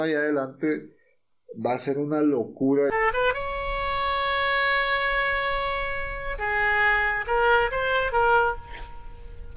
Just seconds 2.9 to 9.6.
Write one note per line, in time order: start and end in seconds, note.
2.90 3.12 A4
3.13 3.33 B4
3.33 6.38 C#5
6.38 7.25 G#4
7.27 7.70 A#4
7.71 8.12 C5
8.12 8.55 A#4